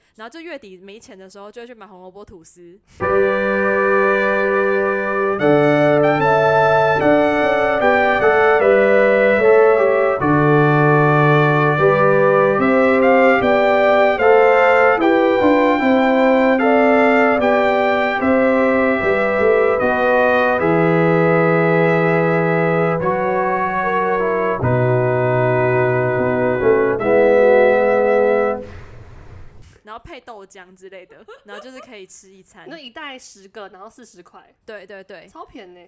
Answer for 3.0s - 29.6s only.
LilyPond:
<<
  \new Staff \with { instrumentName = "trumpet" } { \time 4/4 \tempo 4 = 75 d''2. fis''8. g''16 | a''4 fis''4 g''8 fis''8 e''4~ | e''4 d''2. | e''8 f''8 g''4 f''4 g''4~ |
g''4 f''4 g''4 e''4~ | e''4 dis''4 e''2~ | e''4 cis''2 b'4~ | b'2 e''2 | }
  \new Staff \with { instrumentName = "horn" } { \time 4/4 b'2. d''4 | e''4 d''2. | cis''4 a'2 b'4 | c''4 d''4 c''4 b'4 |
c''4 d''2 c''4 | b'1~ | b'2 ais'4 fis'4~ | fis'2 e'8 fis'8 gis'4 | }
  \new Staff \with { instrumentName = "trombone" } { \time 4/4 g'2. a'4~ | a'2 g'8 a'8 b'4 | a'8 g'8 fis'2 g'4~ | g'2 a'4 g'8 f'8 |
e'4 a'4 g'2~ | g'4 fis'4 gis'2~ | gis'4 fis'4. e'8 dis'4~ | dis'4. cis'8 b2 | }
  \new Staff \with { instrumentName = "tuba" } { \time 4/4 g2. d4 | cis'4 d'8 cis'8 b8 a8 g4 | a4 d2 g4 | c'4 b4 a4 e'8 d'8 |
c'2 b4 c'4 | g8 a8 b4 e2~ | e4 fis2 b,4~ | b,4 b8 a8 gis2 | }
>>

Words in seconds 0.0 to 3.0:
然后就月底没钱的时候，就会去买红萝卜吐司，